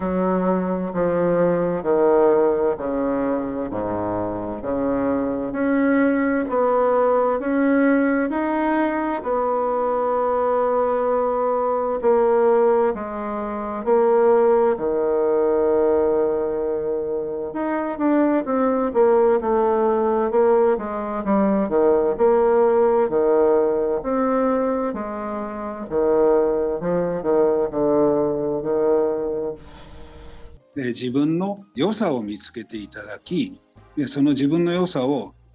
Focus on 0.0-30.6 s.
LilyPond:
\new Staff \with { instrumentName = "bassoon" } { \time 4/4 \tempo 4 = 65 fis4 f4 dis4 cis4 | gis,4 cis4 cis'4 b4 | cis'4 dis'4 b2~ | b4 ais4 gis4 ais4 |
dis2. dis'8 d'8 | c'8 ais8 a4 ais8 gis8 g8 dis8 | ais4 dis4 c'4 gis4 | dis4 f8 dis8 d4 dis4 | }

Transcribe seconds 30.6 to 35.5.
自分の良さを見つけていただきその自分の良さを